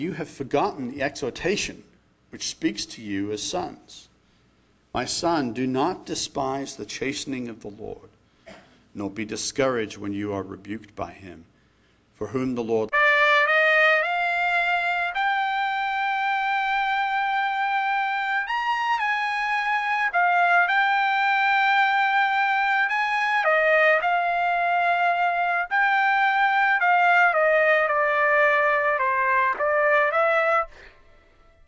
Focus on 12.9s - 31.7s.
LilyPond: \new Staff \with { instrumentName = "trumpet" } { \time 4/4 \tempo 4 = 108 d''4 dis''4 f''2 | g''1~ | g''2 ais''4 gis''4~ | gis''4 f''4 g''2~ |
g''2 gis''4 dis''4 | f''2. g''4~ | g''4 f''4 dis''4 d''4~ | d''4 c''4 d''4 e''4 | }